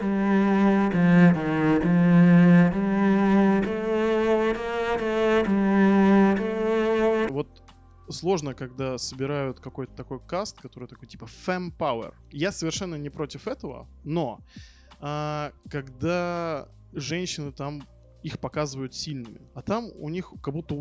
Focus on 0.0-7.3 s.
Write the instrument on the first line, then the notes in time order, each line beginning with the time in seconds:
cello
0.00 G3
0.93 F3
1.34 D#3
1.83 F3
2.71 G3
3.64 A3
4.55 A#3
4.99 A3
5.45 G3
6.37 A3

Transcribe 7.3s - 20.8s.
вот сложно, когда собирают какой-то такой каст, который такой типа fem power. Я совершенно не против этого, но а, когда женщины там их показывают сильными. А там у них как будто у